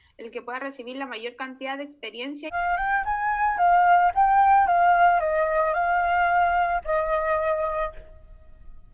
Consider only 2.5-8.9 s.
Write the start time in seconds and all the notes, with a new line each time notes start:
2.50 F5
2.77 G5
3.04 G#5
3.57 F5
4.14 G5
4.66 F5
5.20 D#5
5.73 F5
6.84 D#5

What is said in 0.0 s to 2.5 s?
el que pueda recibir la mayor cantidad de experiencia